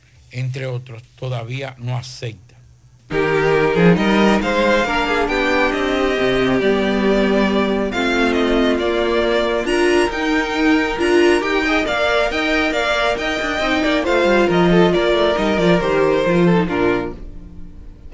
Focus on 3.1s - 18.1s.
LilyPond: <<
  \new Staff \with { instrumentName = "violin" } { \time 4/4 \tempo 4 = 137 ais'2 dis''4 f''4~ | f''4 g''4 dis''2 | d''2. f''4 | dis''4 d''2 ais''4 |
g''2 ais''4 g''4 | f''4 g''4 f''4 g''4~ | g''4 f''4 dis''4 d''4 | dis''8 d''8 c''2 ais'4 | }
  \new Staff \with { instrumentName = "violin" } { \time 4/4 g'4. gis'8 ais'4 c''4 | ais'8 gis'8 g'2.~ | g'2. f'4~ | f'2. ais'4~ |
ais'2.~ ais'8 dis''8 | d''4 dis''4 d''4 dis''4~ | dis''8 d''8 c''4 ais'8 a'8 ais'4~ | ais'2~ ais'8 a'8 f'4 | }
  \new Staff \with { instrumentName = "viola" } { \time 4/4 dis'1 | d'2. c'4 | b2. c'4~ | c'4 ais2 f'4 |
dis'2 f'4 g'8 gis'8 | ais'1 | dis'4 f'2. | dis'8 f'8 g'4 f'8. dis'16 d'4 | }
  \new Staff \with { instrumentName = "cello" } { \time 4/4 dis4. f8 g4 gis4 | ais4 b4 c'4 c4 | g2. a4~ | a4 ais2 d'4 |
dis'2 d'4 dis'4 | ais4 dis'4 ais4 dis'8 d'8 | c'8 ais8 a8 g8 f4 ais8 a8 | g8 f8 dis4 f4 ais,4 | }
>>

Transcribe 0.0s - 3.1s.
entre otros, todavía no acepta.